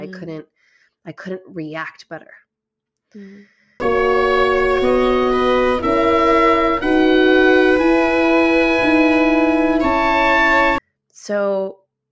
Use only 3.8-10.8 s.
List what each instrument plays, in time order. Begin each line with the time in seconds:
3.80 tuba A#3, horn F#4, oboe C#5, viola C#5
4.80 tuba B3, oboe D#5
5.31 viola B4
5.79 tuba C#4, horn E4, viola A#4, oboe E5
6.81 tuba D#4, horn F#4, viola B4, oboe F#5
7.78 tuba E4, horn E4, oboe G#5
8.82 tuba D#4
9.80 tuba C#4, viola C#5, oboe A5